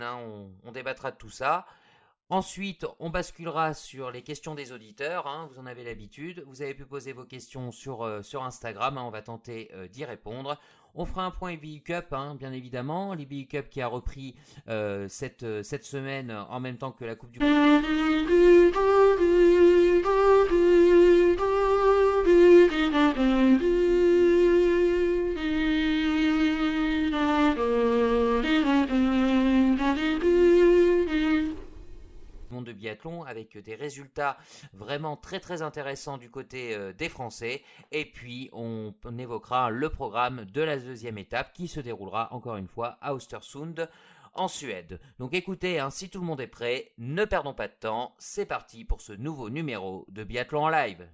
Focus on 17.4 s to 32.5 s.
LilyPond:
\new Staff \with { instrumentName = "viola" } { \time 4/4 \tempo 4 = 136 d'4 dis'4 f'4 g'4 | f'2 g'4 f'4~ | f'4 g'2 f'4 | dis'8 d'8 c'4 f'2~ |
f'2 dis'2~ | dis'2 d'4 ais4~ | ais4 dis'8 cis'8 c'2 | cis'8 dis'8 f'2 dis'4 | }